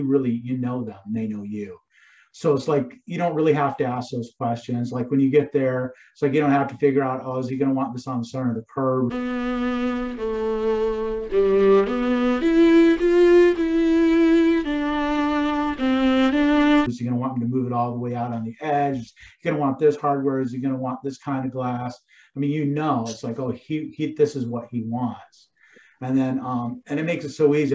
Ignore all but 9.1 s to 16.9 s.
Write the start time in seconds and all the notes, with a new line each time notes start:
9.10 B3
10.18 A3
11.32 G3
11.87 B3
12.41 E4
12.99 F4
13.56 E4
14.65 D4
15.78 C4
16.32 D4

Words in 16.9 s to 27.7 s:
Is he going to want me to move it all the way out on the edge? Is he going to want this hardware? Is he going to want this kind of glass? I mean, you know, it's like, oh, he, he this is what he wants. And then, um, and it makes it so easy.